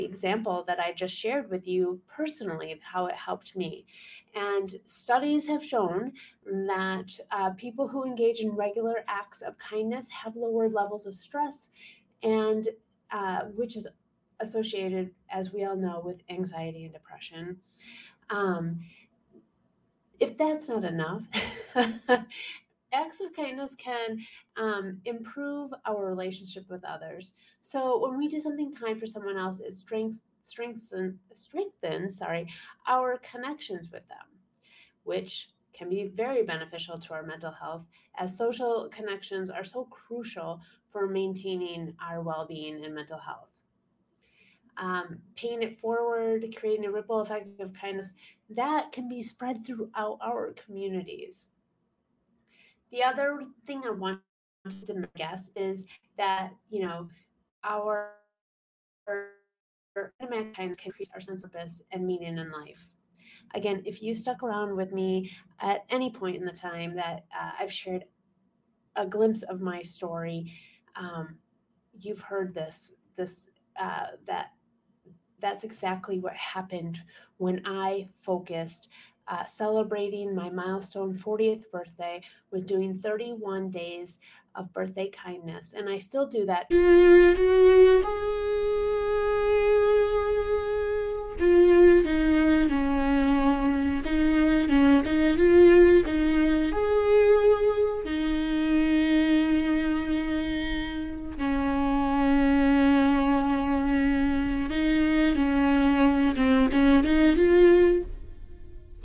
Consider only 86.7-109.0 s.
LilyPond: \new Staff \with { instrumentName = "viola" } { \time 4/4 \tempo 4 = 90 f'4 fis'4 gis'2~ | gis'2. f'4 | dis'4 cis'2 dis'4 | cis'8 dis'8 f'4 dis'4 gis'4~ |
gis'4 dis'2.~ | dis'2 cis'2~ | cis'2. dis'4 | cis'4. c'8 cis'8 dis'8 f'4 | }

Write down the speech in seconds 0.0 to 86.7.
example that I just shared with you personally, how it helped me. And studies have shown that uh, people who engage in regular acts of kindness have lower levels of stress, and uh, which is associated, as we all know, with anxiety and depression. Um, if that's not enough, acts of kindness can um, improve our relationship with others. So when we do something kind for someone else, it strengthens strengthen strengthens sorry our connections with them, which can be very beneficial to our mental health as social connections are so crucial for maintaining our well-being and mental health. Um, paying it forward, creating a ripple effect of kindness, that can be spread throughout our communities. The other thing I want to guess is that, you know, our kinds can increase our sense of purpose and meaning in life. Again, if you stuck around with me at any point in the time that uh, I've shared a glimpse of my story, um, you've heard this this uh, that that's exactly what happened when I focused uh, celebrating my milestone 40th birthday with doing 31 days of birthday kindness. And I still do that